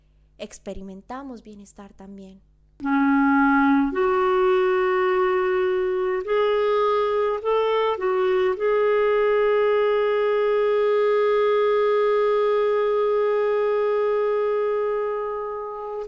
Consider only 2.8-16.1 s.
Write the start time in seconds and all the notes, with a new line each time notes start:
2.80 C#4
3.92 F#4
6.24 G#4
7.42 A4
7.97 F#4
8.56 G#4